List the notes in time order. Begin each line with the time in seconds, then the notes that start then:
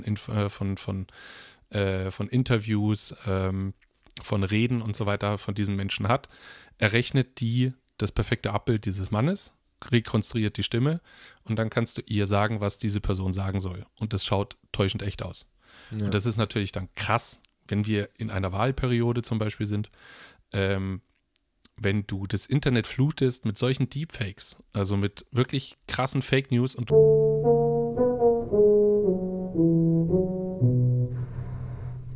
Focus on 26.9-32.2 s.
26.90 A3
27.43 A#3
27.96 B3
28.18 A#3
28.51 G#3
29.03 F#3
29.54 E3
30.11 F#3
30.60 B2